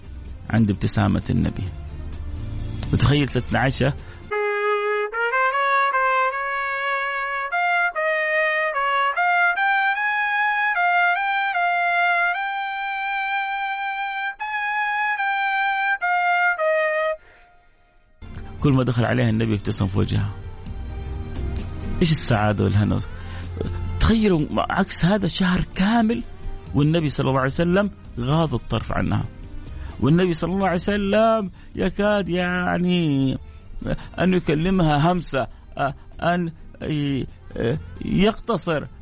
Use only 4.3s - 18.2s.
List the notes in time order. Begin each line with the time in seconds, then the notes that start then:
4.30 G#4
5.12 A#4
5.31 C5
5.51 C#5
5.92 C5
6.31 C#5
7.51 F5
7.95 D#5
8.73 C#5
9.15 F5
9.56 G5
9.95 G#5
10.75 F5
11.15 G5
11.54 F5
12.34 G5
14.39 G#5
15.17 G5
16.00 F5
16.57 D#5